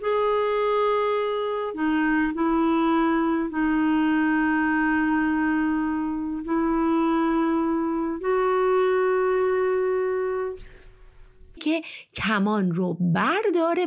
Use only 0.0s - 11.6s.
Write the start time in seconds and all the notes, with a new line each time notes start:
0.00 G#4
1.74 D#4
2.33 E4
3.49 D#4
6.44 E4
8.20 F#4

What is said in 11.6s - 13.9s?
که کمان رو برداره